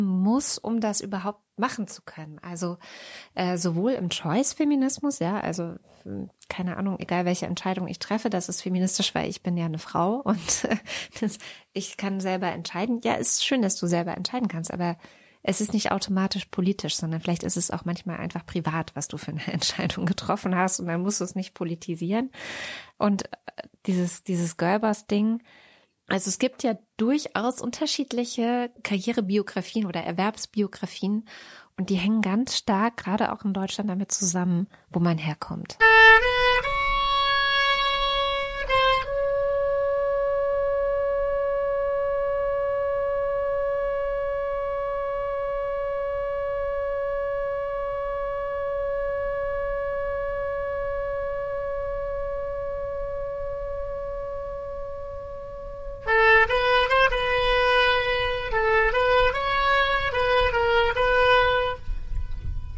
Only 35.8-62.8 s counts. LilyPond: \new Staff \with { instrumentName = "oboe" } { \time 4/4 \tempo 4 = 74 a'8 b'8 cis''2~ cis''8 c''8 | cis''1~ | cis''1~ | cis''1~ |
cis''1~ | cis''1~ | cis''4 a'8 b'8 c''16 b'4.~ b'16 | a'8 b'8 cis''4 b'8 ais'8 b'4 | }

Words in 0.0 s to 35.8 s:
muss, um das überhaupt machen zu können. Also äh, sowohl im Choice-Feminismus, ja, also keine Ahnung, egal welche Entscheidung ich treffe, das ist feministisch, weil ich bin ja eine Frau und äh, das, ich kann selber entscheiden. Ja, ist schön, dass du selber entscheiden kannst, aber es ist nicht automatisch politisch, sondern vielleicht ist es auch manchmal einfach privat, was du für eine Entscheidung getroffen hast und dann musst du es nicht politisieren. Und äh, dieses, dieses Gerbers-Ding, also es gibt ja durchaus unterschiedliche Karrierebiografien oder Erwerbsbiografien und die hängen ganz stark, gerade auch in Deutschland, damit zusammen, wo man herkommt.